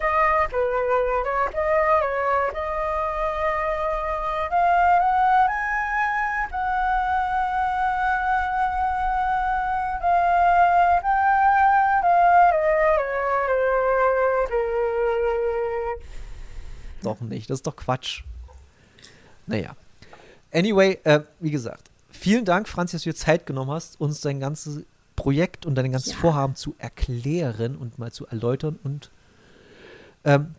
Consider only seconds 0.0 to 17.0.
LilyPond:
\new Staff \with { instrumentName = "flute" } { \time 4/4 \tempo 4 = 120 dis''4 b'4. cis''8 dis''4 | cis''4 dis''2.~ | dis''4 f''4 fis''4 gis''4~ | gis''4 fis''2.~ |
fis''1 | f''2 g''2 | f''4 dis''4 cis''4 c''4~ | c''4 ais'2. | }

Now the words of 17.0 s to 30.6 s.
doch nicht. Das ist doch Quatsch. Naja. Anyway, äh, wie gesagt, vielen Dank, Franz, dass du dir Zeit genommen hast, uns dein ganzes Projekt und dein ganzes ja. Vorhaben zu erklären und mal zu erläutern und ähm,